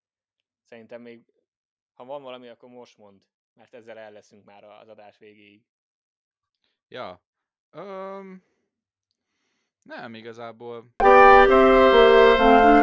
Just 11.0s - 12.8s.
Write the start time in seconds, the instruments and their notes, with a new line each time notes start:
11.00 bassoon B3, clarinet G4, oboe D5, flute G5
11.48 bassoon C4, oboe C5, flute E5
11.91 bassoon A#3
12.37 bassoon A3, clarinet C4, flute F5
12.62 clarinet D4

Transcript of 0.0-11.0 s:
szerintem még Ha van valami, akkor most mond, mert ezzel el leszünk már az adás végéig. Ja. Um, nem, igazából.